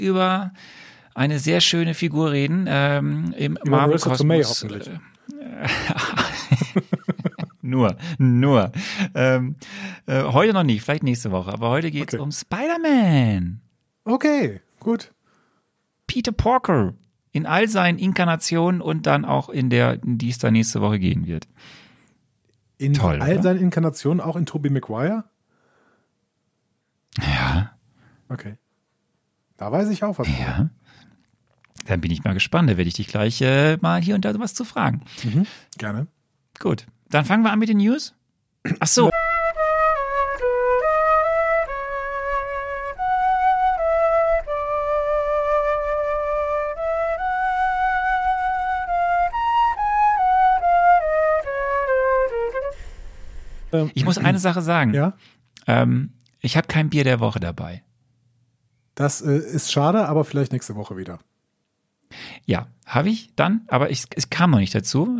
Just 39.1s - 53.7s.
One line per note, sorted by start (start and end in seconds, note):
39.11 39.54 E5
39.55 39.95 D#5
39.95 40.37 C#5
40.40 40.81 B4
40.81 41.23 D#5
41.23 41.65 E5
41.66 42.94 C#5
42.95 43.77 F#5
43.77 44.41 E5
44.46 46.75 D5
46.75 47.17 E5
47.17 48.86 F#5
48.86 49.29 F5
49.32 49.74 A#5
49.76 50.17 G#5
50.17 50.59 F#5
50.60 51.00 F5
51.00 51.42 D#5
51.44 51.86 C#5
51.86 52.29 C5
52.30 52.51 A#4
52.53 52.61 C5
52.61 52.71 C#5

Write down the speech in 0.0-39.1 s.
über eine sehr schöne Figur reden ähm, im Über Marvel Marissa Tomei Kosmos. hoffentlich. nur, nur. Ähm, äh, heute noch nicht, vielleicht nächste Woche. Aber heute geht es Okay. um Spider-Man. Okay, gut. Peter Parker in all seinen Inkarnationen und dann auch in der, in die es da nächste Woche gehen wird. In Toll, all oder? seinen Inkarnationen, auch in Tobey Maguire? Ja, Okay. Da weiß ich auch was. ja. Dann bin ich mal gespannt. Da werde ich dich gleich äh, mal hier und da was zu fragen. Gerne. Gut, dann fangen wir an mit den News. Ach so,